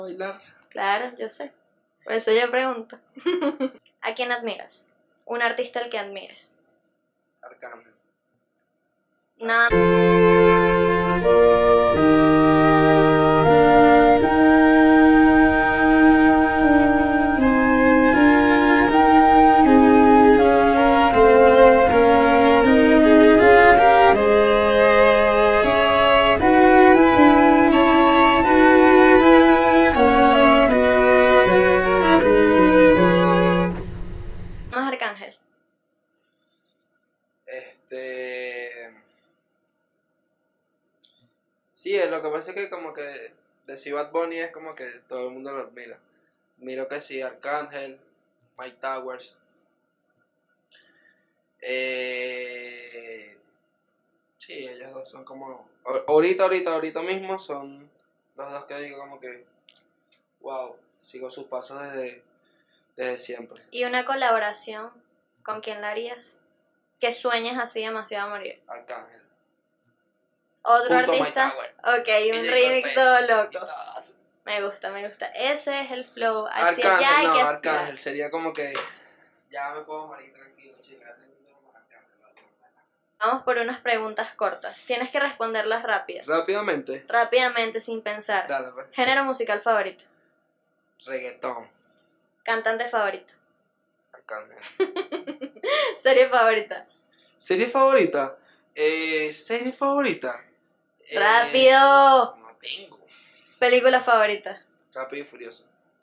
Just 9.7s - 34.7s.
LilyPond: <<
  \new Staff \with { instrumentName = "flute" } { \time 4/4 \tempo 4 = 80 c''2 d''4 dis''4~ | dis''4 f''4 g''2~ | g''2~ g''16 gis''4.~ gis''16~ | gis''16 g''4 gis''4 f''4.~ f''16~ |
f''4~ f''16 dis''4 f''4 dis''8.~ | dis''4~ dis''16 e''4 fis''8. gis''4 | a''2 gis''4 fis''8 e''8 | dis''4 cis''4 b'4 cis''4 | }
  \new Staff \with { instrumentName = "violin" } { \time 4/4 a'2 ais'2~ | ais'1~ | ais'2~ ais'16 c''4 ais'8.~ | ais'4~ ais'16 gis'4. ais'8 c''8.~ |
c''16 ais'4. gis'4 ais'8 c''8.~ | c''4~ c''16 cis''4 b'4.~ b'16 | cis''4 b'2 cis''4 | b'4. ais'8 b'2 | }
  \new Staff \with { instrumentName = "cello" } { \time 4/4 f'2. g'4~ | g'4 d'4 dis'2~ | dis'2.~ dis'16 f'8.~ | f'16 dis'2 cis'4 c'8.~ |
c'16 cis'4 dis'4 f'8 g'8 gis'8.~ | gis'2~ gis'16 fis'8. e'4~ | e'4 fis'4 e'4 cis'4 | fis'4.~ fis'16 e'16 dis'4 gis'4 | }
  \new Staff \with { instrumentName = "tuba" } { \time 4/4 f2 ais4 dis4~ | dis4 ais4 dis'2~ | dis'4~ dis'16 d'4 c'4 d'8.~ | d'16 dis'4 c'4 cis'4 a8.~ |
a16 ais4 c'4 cis'4 gis8.~ | gis4~ gis16 cis'4 dis'8. e'16 d'8. | cis'4 dis'4 e'4 ais4 | b4 fis4 gis8 fis8 f4 | }
>>